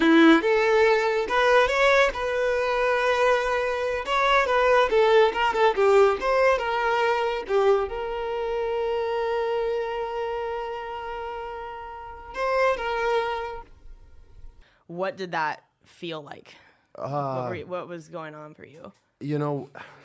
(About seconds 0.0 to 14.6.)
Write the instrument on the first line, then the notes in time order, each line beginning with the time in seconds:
violin
0.00 E4
0.41 A4
1.28 B4
1.67 C#5
2.13 B4
4.05 C#5
4.46 B4
4.90 A4
5.33 A#4
5.53 A4
5.75 G4
6.20 C5
6.58 A#4
7.47 G4
7.88 A#4
12.34 C5
12.76 A#4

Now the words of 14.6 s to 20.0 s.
what did that feel like? what, were you, uh, what was going on for you? you know,